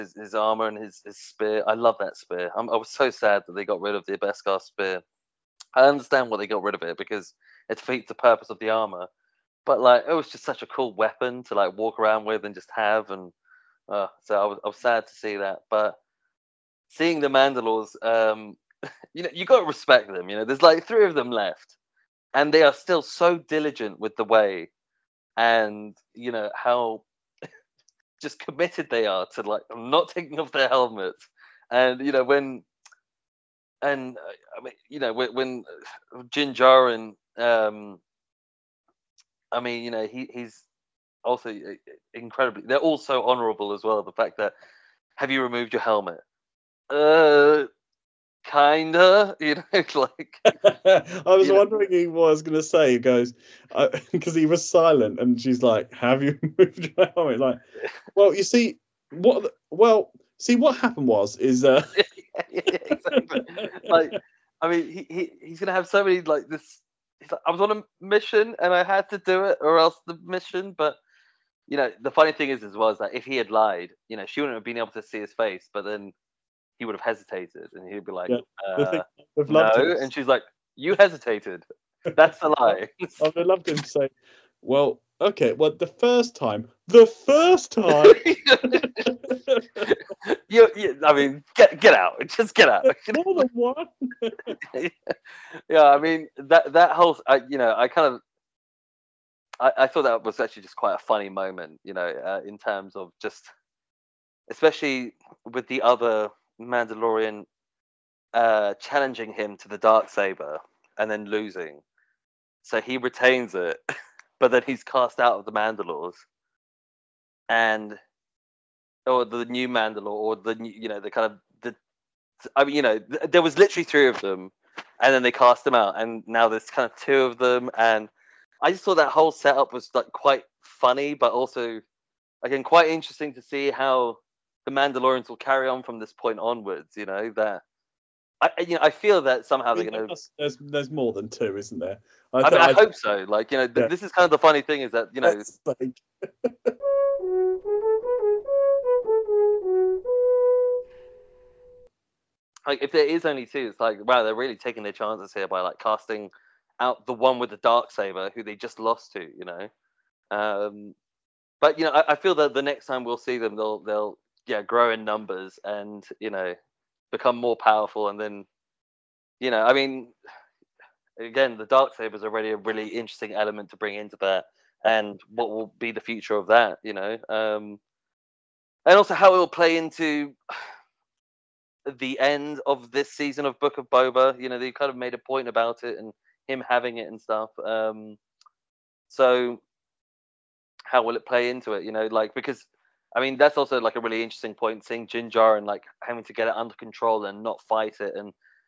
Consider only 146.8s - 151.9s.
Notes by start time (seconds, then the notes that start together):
146.80 C#5
147.19 F#4
147.64 G#4
147.81 A4
148.03 B4
148.19 G#4
148.44 C#5
148.83 B4
149.05 A4
149.24 G#4
149.61 F#4
150.04 B4